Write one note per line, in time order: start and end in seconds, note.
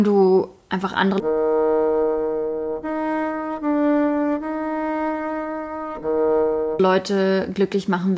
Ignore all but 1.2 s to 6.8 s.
1.20 2.80 D#3
2.82 3.61 D#4
3.61 4.40 D4
4.40 6.00 D#4
6.01 6.79 D#3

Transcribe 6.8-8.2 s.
Leute glücklich machen